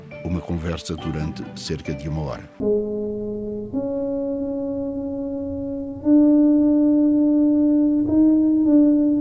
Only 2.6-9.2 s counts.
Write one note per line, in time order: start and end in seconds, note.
2.60 3.73 G#3
3.73 6.03 C#4
6.03 8.05 D4
8.07 8.65 D#4
8.65 9.21 D4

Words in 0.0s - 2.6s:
uma conversa durante cerca de uma hora.